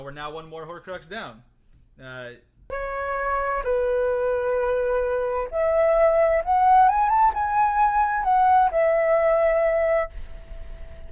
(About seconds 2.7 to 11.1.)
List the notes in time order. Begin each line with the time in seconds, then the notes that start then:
2.70 C#5
3.64 B4
5.51 E5
6.44 F#5
6.88 G#5
7.08 A5
7.34 G#5
8.23 F#5
8.70 E5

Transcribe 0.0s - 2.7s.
we're now one more Horcrux down. Uh,